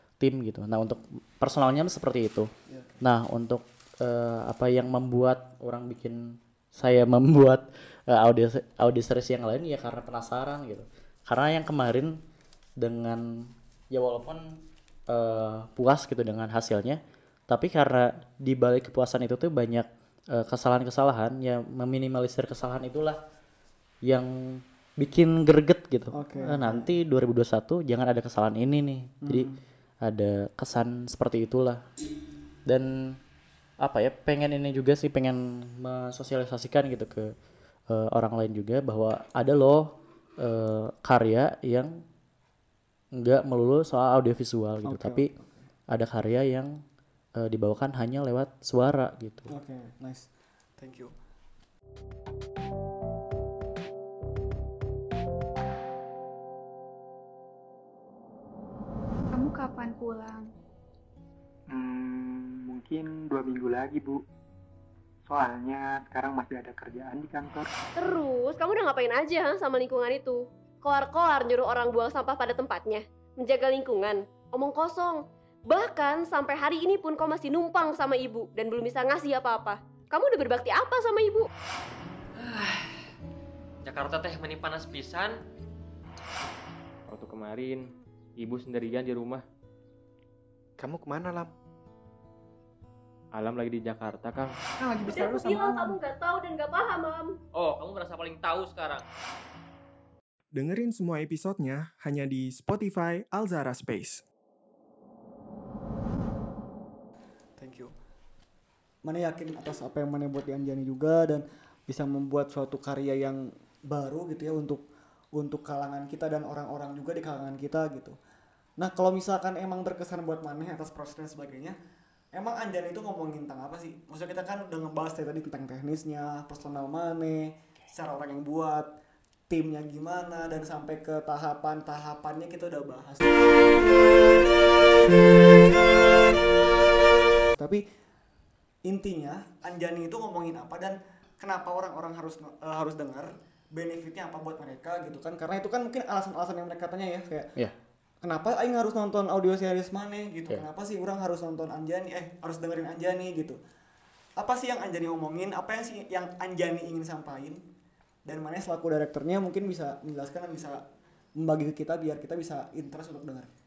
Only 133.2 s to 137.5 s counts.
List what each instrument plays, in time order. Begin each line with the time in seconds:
133.20 cello A#3, viola D4, violin F4 A#4
133.81 cello A3, viola F4
133.87 violin C5
134.41 cello A#3, violin A#4 D5
135.07 cello F3, violin A4 C5
135.71 cello A3, violin C5 F5
136.32 cello A#3, violin A#4 D5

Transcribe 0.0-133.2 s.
tim gitu. Nah, untuk personalnya seperti itu. Nah, untuk eh, apa yang membuat orang bikin saya membuat eh, audio audio series yang lain ya karena penasaran gitu. Karena yang kemarin dengan ya walaupun eh, puas gitu dengan hasilnya, tapi karena di balik kepuasan itu tuh banyak eh, kesalahan-kesalahan ya meminimalisir kesalahan itulah yang bikin greget gitu. Oke. Eh, nanti 2021 jangan ada kesalahan ini nih. Jadi ada kesan seperti itulah. Dan apa ya pengen ini juga sih pengen mensosialisasikan gitu ke eh, orang lain juga bahwa ada loh eh, karya yang nggak melulu soal audiovisual gitu, Oke, tapi ada karya yang eh, dibawakan hanya lewat suara gitu. Oke, nice. Thank you. Kamu kapan pulang? Hmm, mungkin dua minggu lagi, Bu. Soalnya sekarang masih ada kerjaan di kantor. Terus, kamu udah ngapain aja ha, sama lingkungan itu? Kelar-kelar nyuruh orang buang sampah pada tempatnya. Menjaga lingkungan. Omong kosong. Bahkan sampai hari ini pun kau masih numpang sama ibu dan belum bisa ngasih apa-apa. Kamu udah berbakti apa sama ibu? Jakarta teh meni panas pisan. Waktu kemarin, ibu sendirian di rumah. Kamu ke mana, Lam? Alam lagi di Jakarta, Kang. Kan lagi Udah aku bilang kamu gak tahu dan gak paham, Mam. Oh, kamu merasa paling tahu sekarang. Dengerin semua episodenya hanya di Spotify Alzara Space. Mana yakin atas apa yang mana buat di Anjani juga dan bisa membuat suatu karya yang baru gitu ya untuk untuk kalangan kita dan orang-orang juga di kalangan kita gitu. Nah kalau misalkan emang berkesan buat Maneh atas proses dan sebagainya, emang Anjani itu ngomongin tentang apa sih? Maksudnya kita kan udah ngebahas tadi tentang teknisnya, personal Maneh, secara orang yang buat, timnya gimana dan sampai ke tahapan-tahapannya kita udah bahas.